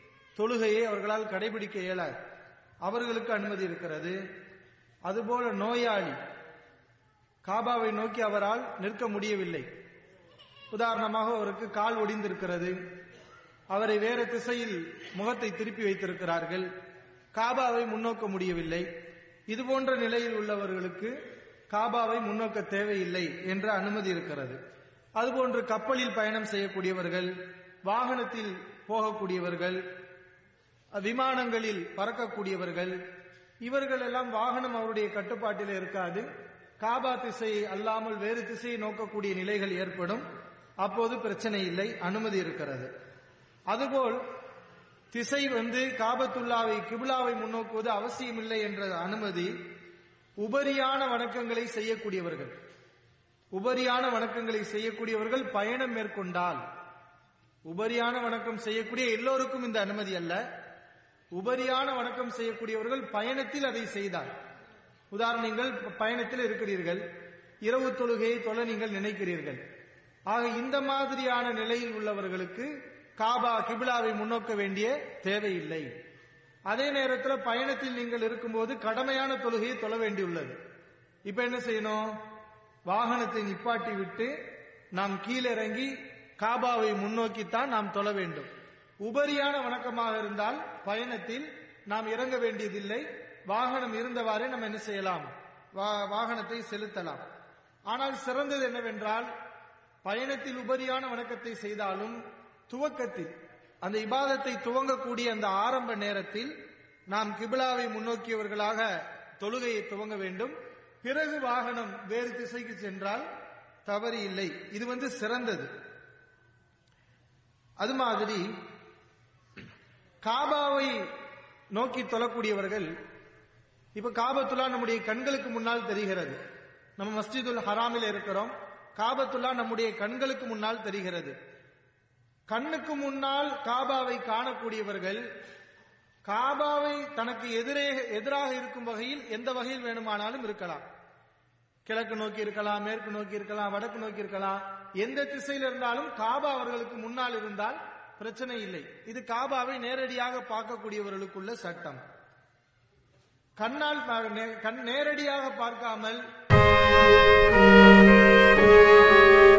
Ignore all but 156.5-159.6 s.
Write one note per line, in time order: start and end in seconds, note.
156.50 157.52 G#3
156.50 157.55 G#4
156.50 157.51 C5
156.50 159.59 D#5
157.51 158.56 G3
157.51 158.03 A#4
157.51 158.56 A#4
158.06 158.56 C5
158.56 159.59 G#3
158.56 159.08 G#4
158.56 159.59 C#5
159.08 159.59 G4